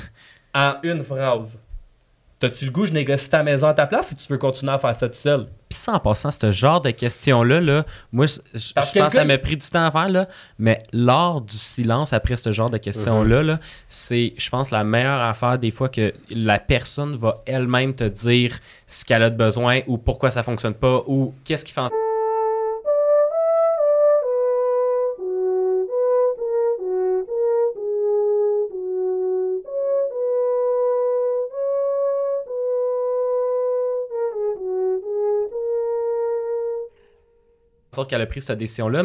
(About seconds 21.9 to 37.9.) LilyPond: \new Staff \with { instrumentName = "horn" } { \time 4/4 \tempo 4 = 128 a'2 d''4 e''4 | d''4 b'2 fis'4~ | fis'8 b'4 ais'4 fis'4 ais'8~ | ais'8 gis'2 fis'4.~ |
fis'8 cis''4 b'2~ b'8~ | b'8 cis''2 b'4.~ | b'2 ais'8 gis'8 fis'4 | gis'4 ais'2. | }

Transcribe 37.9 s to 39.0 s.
sorte qu'elle a pris cette décision-là.